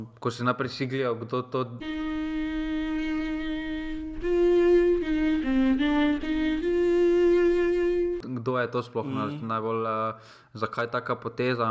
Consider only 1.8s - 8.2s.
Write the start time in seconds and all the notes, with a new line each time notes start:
1.80 D#4
4.22 F4
5.01 D#4
5.43 C4
5.79 D4
6.22 D#4
6.61 F4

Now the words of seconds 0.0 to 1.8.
ko si najprej si gledal, kdo, to,